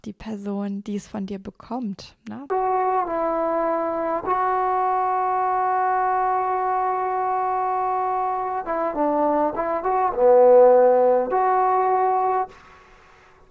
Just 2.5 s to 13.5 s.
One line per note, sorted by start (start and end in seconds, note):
2.50 3.06 F#4
3.06 4.23 E4
4.25 8.65 F#4
8.65 8.94 E4
8.94 9.53 D4
9.55 9.83 E4
9.83 10.12 F#4
10.13 11.30 B3
11.30 12.48 F#4